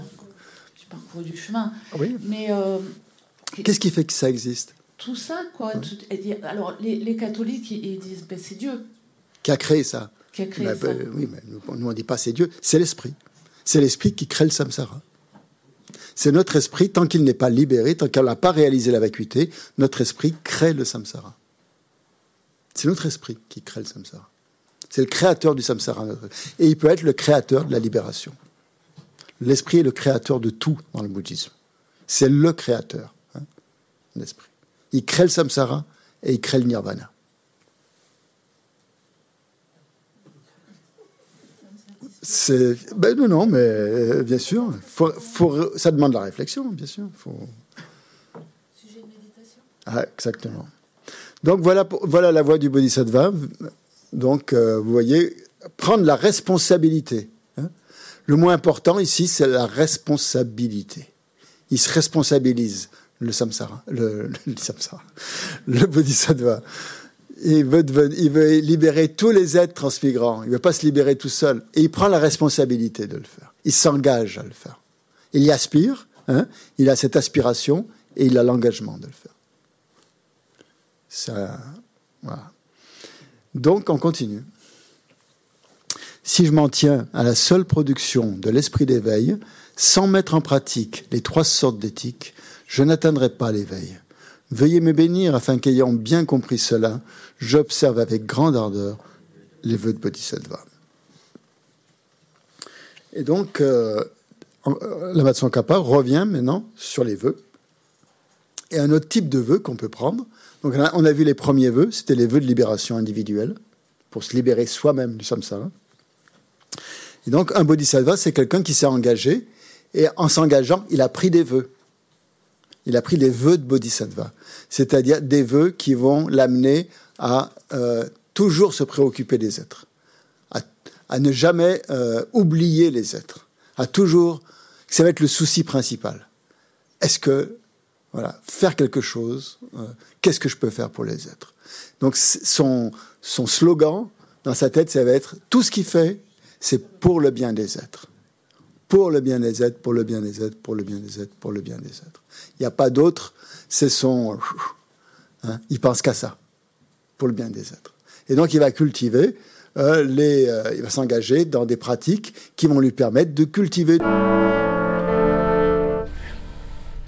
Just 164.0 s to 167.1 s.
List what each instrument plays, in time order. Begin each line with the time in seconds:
164.00 bassoon A2, clarinet G3, oboe C#4, flute E4
164.53 clarinet F3, flute D4
165.04 bassoon D2, oboe A3